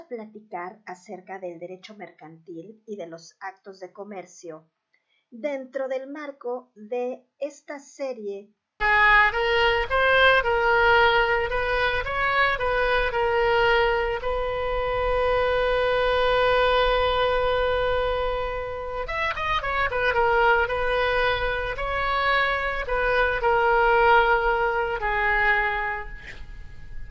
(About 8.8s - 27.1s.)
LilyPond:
\new Staff \with { instrumentName = "oboe" } { \time 4/4 \tempo 4 = 111 gis'4 ais'4 c''4 ais'4~ | ais'4 b'4 cis''4 b'4 | ais'2 b'2~ | b'1~ |
b'2. e''8 dis''8 | cis''8 b'8 ais'4 b'2 | cis''2 b'4 ais'4~ | ais'2 gis'2 | }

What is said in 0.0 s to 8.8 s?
a platicar acerca del derecho mercantil y de los actos de comercio dentro del marco de esta serie